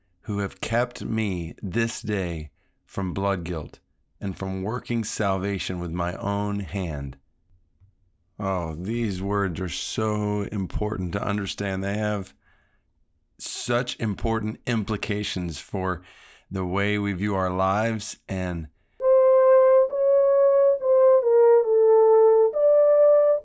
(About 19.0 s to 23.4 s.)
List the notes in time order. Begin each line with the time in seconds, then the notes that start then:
19.00 C5
19.89 C#5
20.80 C5
21.22 A#4
21.64 A4
22.53 D5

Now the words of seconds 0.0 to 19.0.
who have kept me this day from blood guilt and from working salvation with my own hand. Oh, these words are so important to understand. They have such important implications for the way we view our lives and